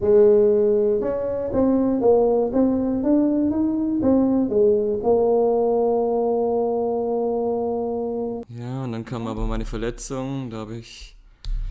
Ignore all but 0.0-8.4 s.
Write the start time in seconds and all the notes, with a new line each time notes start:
0.00 G#3
1.00 C#4
1.52 C4
2.01 A#3
2.52 C4
3.03 D4
3.50 D#4
4.02 C4
4.49 G#3
5.03 A#3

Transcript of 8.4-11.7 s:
Ja, und dann kam aber meine Verletzung, da habe ich